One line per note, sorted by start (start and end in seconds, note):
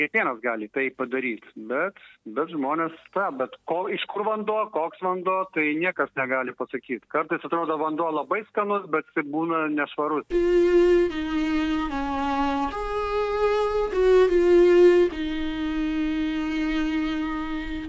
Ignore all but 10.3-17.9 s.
10.31 11.10 F4
11.10 11.90 D#4
11.90 12.70 C#4
12.71 13.91 G#4
13.92 14.28 F#4
14.28 15.08 F4
15.11 17.88 D#4